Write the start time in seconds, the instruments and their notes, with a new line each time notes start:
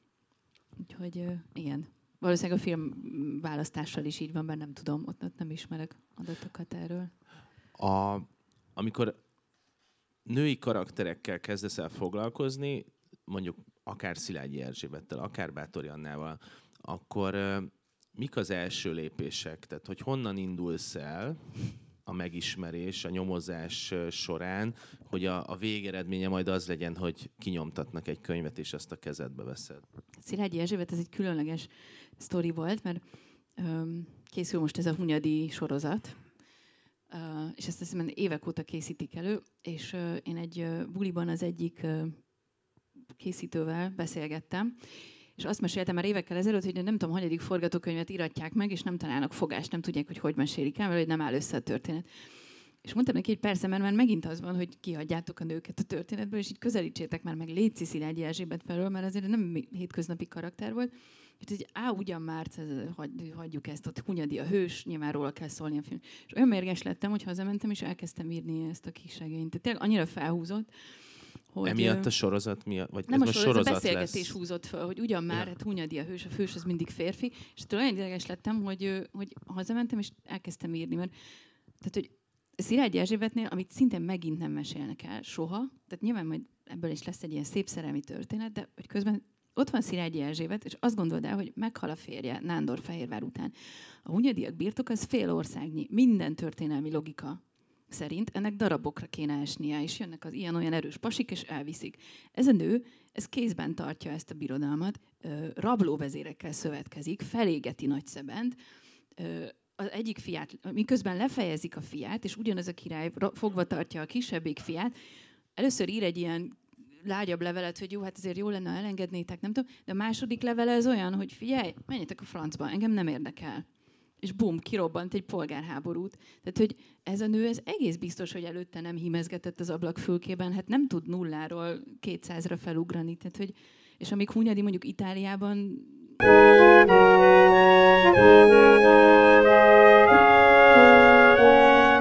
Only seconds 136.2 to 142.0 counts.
136.20 tuba G#3, saxophone D#4, clarinet B4, trumpet G#5
136.55 saxophone F4
136.85 tuba F#3, saxophone F#4, clarinet A#4, trumpet A#5
137.18 clarinet B4
137.51 clarinet C#5
137.99 saxophone F4
138.13 tuba G#3, saxophone D#4, clarinet C5, trumpet G#5
138.47 saxophone C#4, clarinet A#4
138.80 saxophone D#4, clarinet C5
139.44 saxophone G#4, trumpet D#5
140.07 tuba C#4, clarinet C#5, trumpet F5
140.74 tuba B3
141.36 tuba A#3, saxophone C#4, trumpet F#5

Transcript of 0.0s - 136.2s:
Úgyhogy igen. Valószínűleg a film választással is így van, mert nem tudom, ott, ott nem ismerek adatokat erről. A, amikor női karakterekkel kezdesz el foglalkozni, mondjuk akár Szilágyi Erzsébettel, akár Bátori Annával, akkor mik az első lépések? Tehát, hogy honnan indulsz el a megismerés, a nyomozás során, hogy a, a végeredménye majd az legyen, hogy kinyomtatnak egy könyvet, és azt a kezedbe veszed? Szilágyi Erzsébet, ez egy különleges sztori volt, mert öm, készül most ez a Hunyadi sorozat, És ezt hiszem évek óta készítik elő, és én egy buliban az egyik készítővel beszélgettem, és azt meséltem már évekkel ezelőtt, hogy nem tudom, hanyadik forgatókönyvet iratják meg, és nem találnak fogást, nem tudják, hogy hogy mesélik el, mert hogy nem áll össze a történet. És mondtam neki, hogy persze, mert már megint az van, hogy kihagyjátok a nőket a történetből, és így közelítsétek már meg Léci Szilágyi Erzsébet felől, mert azért nem hétköznapi karakter volt. És így, á, ugyan már, hagy, hagyjuk ezt, ott Hunyadi a hős, nyilván róla kell szólni a film. És olyan mérges lettem, hogy hazamentem, és elkezdtem írni ezt a kis regényt. Tehát tényleg annyira felhúzott, hogy... Emiatt a sorozat miatt? Vagy nem ez a sorozat, sorozat a beszélgetés lesz. húzott fel, hogy ugyan már, ja. hát Hunyadi a hős, a fős az mindig férfi, és olyan ideges lettem, hogy, hogy hazamentem, és elkezdtem írni, mert tehát, hogy Szilágyi Erzsébetnél, amit szintén megint nem mesélnek el soha, tehát nyilván majd ebből is lesz egy ilyen szép szerelmi történet, de hogy közben ott van Szilágyi Erzsébet, és azt gondold el, hogy meghal a férje Nándor Fehérvár után. A hunyadiak birtok az fél országnyi. Minden történelmi logika szerint ennek darabokra kéne esnie, és jönnek az ilyen-olyan erős pasik, és elviszik. Ez a nő, ez kézben tartja ezt a birodalmat, rablóvezérekkel szövetkezik, felégeti Nagyszebent, az egyik fiát, miközben lefejezik a fiát, és ugyanaz a király fogva tartja a kisebbik fiát, először ír egy ilyen lágyabb levelet, hogy jó, hát azért jó lenne, ha elengednétek, nem tudom, de a második levele az olyan, hogy figyelj, menjetek a francba, engem nem érdekel. És bum, kirobbant egy polgárháborút. Tehát, hogy ez a nő, ez egész biztos, hogy előtte nem hímezgetett az ablak fülkében, hát nem tud nulláról 200-ra felugrani. Tehát, hogy, és amíg Hunyadi mondjuk Itáliában